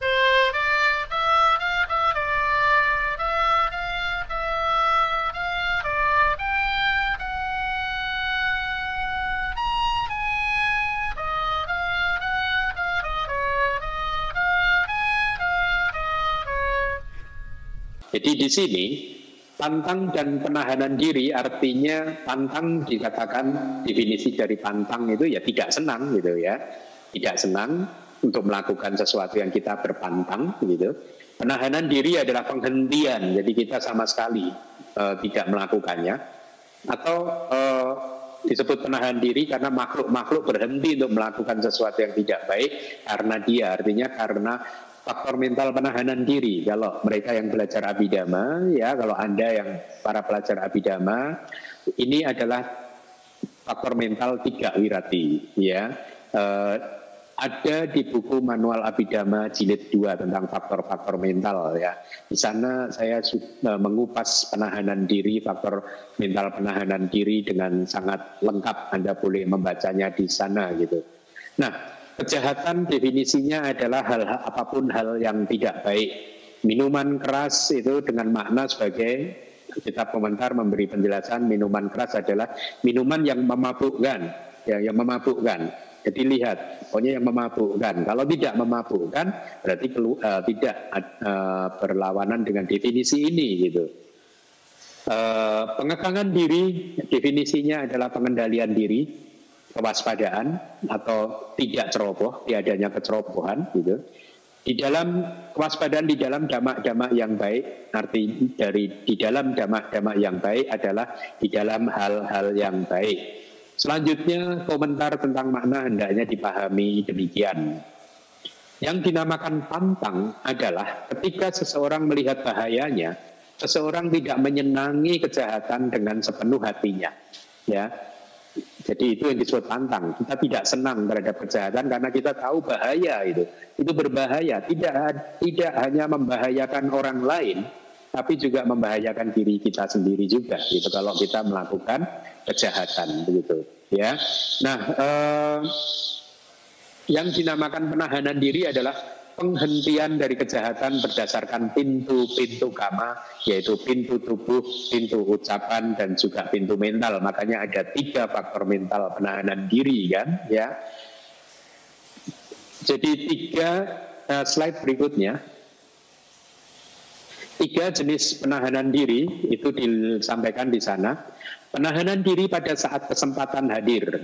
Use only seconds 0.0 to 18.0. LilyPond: \new Staff \with { instrumentName = "oboe" } { \time 4/4 \tempo 4 = 113 c''4 d''4 e''4 f''8 e''8 | d''2 e''4 f''4 | e''2 f''4 d''4 | g''4. fis''2~ fis''8~ |
fis''2 ais''4 gis''4~ | gis''4 dis''4 f''4 fis''4 | f''8 dis''8 cis''4 dis''4 f''4 | gis''4 f''4 dis''4 cis''4 | }